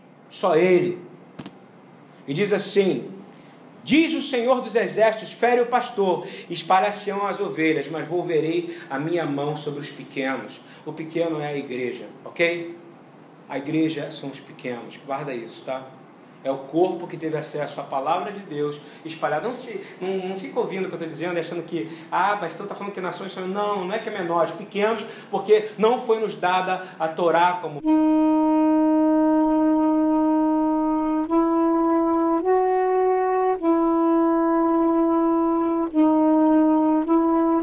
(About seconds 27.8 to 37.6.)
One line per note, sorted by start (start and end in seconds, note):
27.80 31.26 D#4
31.26 32.40 E4
32.40 33.56 F#4
33.57 35.88 E4
35.90 37.05 D#4
37.05 37.62 E4